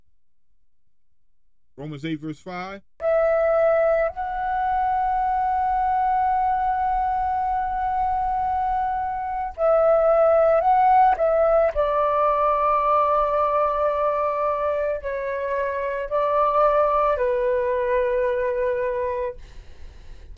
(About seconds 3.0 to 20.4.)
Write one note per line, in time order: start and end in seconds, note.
3.00 4.08 E5
4.08 9.54 F#5
9.57 10.60 E5
10.60 11.15 F#5
11.17 11.71 E5
11.74 15.01 D5
15.01 16.09 C#5
16.09 17.17 D5
17.17 19.35 B4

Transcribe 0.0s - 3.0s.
Romans 8, verse 5